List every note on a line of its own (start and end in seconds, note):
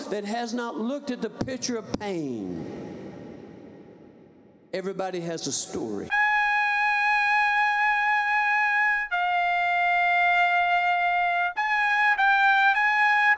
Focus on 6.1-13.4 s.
6.10 9.11 G#5
9.11 11.53 F5
11.56 12.16 G#5
12.17 12.74 G5
12.74 13.35 G#5